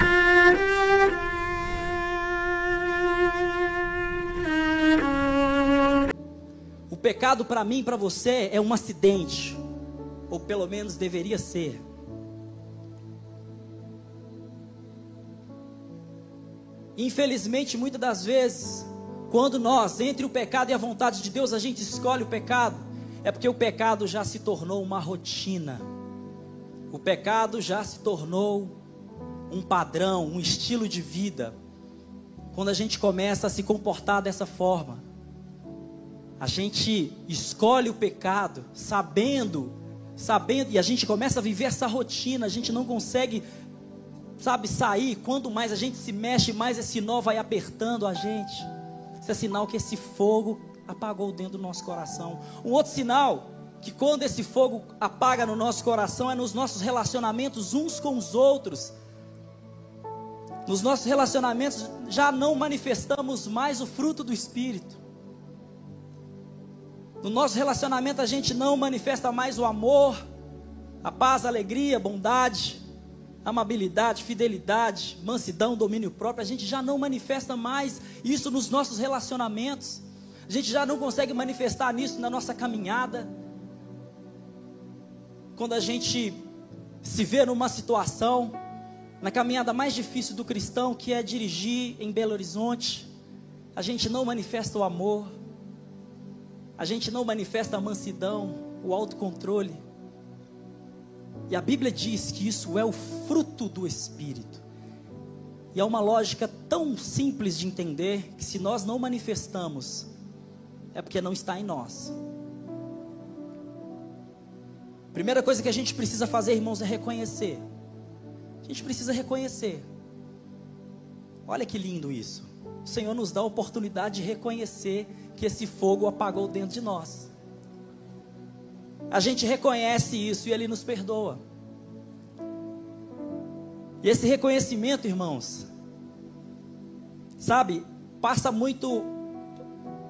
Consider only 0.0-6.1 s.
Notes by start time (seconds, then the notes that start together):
0.00 F4
0.54 G4
1.09 F4
4.45 D#4
5.00 C#4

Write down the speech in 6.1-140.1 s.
O pecado para mim para você é um acidente. ou pelo menos deveria ser. Infelizmente, muitas das vezes, quando nós, entre o pecado e a vontade de Deus, a gente escolhe o pecado, é porque o pecado já se tornou uma rotina. O pecado já se tornou um padrão, um estilo de vida. Quando a gente começa a se comportar dessa forma, a gente escolhe o pecado sabendo, sabendo, e a gente começa a viver essa rotina, a gente não consegue, sabe, sair. Quanto mais a gente se mexe, mais esse nó vai apertando a gente. Isso é sinal que esse fogo apagou dentro do nosso coração. Um outro sinal que quando esse fogo apaga no nosso coração é nos nossos relacionamentos uns com os outros. Nos nossos relacionamentos já não manifestamos mais o fruto do Espírito. No nosso relacionamento a gente não manifesta mais o amor, a paz, a alegria, a bondade, amabilidade, fidelidade, mansidão, domínio próprio. A gente já não manifesta mais isso nos nossos relacionamentos. A gente já não consegue manifestar nisso na nossa caminhada. Quando a gente se vê numa situação na caminhada mais difícil do cristão, que é dirigir em Belo Horizonte, a gente não manifesta o amor, a gente não manifesta a mansidão, o autocontrole. E a Bíblia diz que isso é o fruto do Espírito. E é uma lógica tão simples de entender que se nós não manifestamos, é porque não está em nós. Primeira coisa que a gente precisa fazer, irmãos, é reconhecer a gente precisa reconhecer. Olha que lindo isso. O Senhor nos dá a oportunidade de reconhecer que esse fogo apagou dentro de nós. A gente reconhece isso e Ele nos perdoa. E esse reconhecimento, irmãos, sabe, passa muito